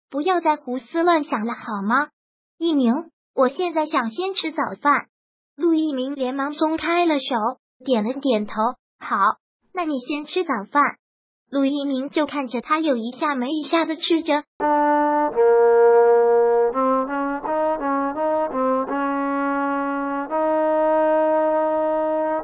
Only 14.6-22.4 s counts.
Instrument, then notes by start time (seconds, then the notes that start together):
trombone
14.60 D4
15.32 A#3
16.73 C4
17.06 C#4
17.46 D#4
17.79 C#4
18.15 D#4
18.51 C4
18.88 C#4
20.29 D#4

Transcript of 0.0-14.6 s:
不要再胡思乱想了，好吗？一鸣。我现在想先吃早饭。陆一鸣连忙松开了手，点了点头。好，那你先吃早饭。陆一鸣就看着他有一下没一下的吃着，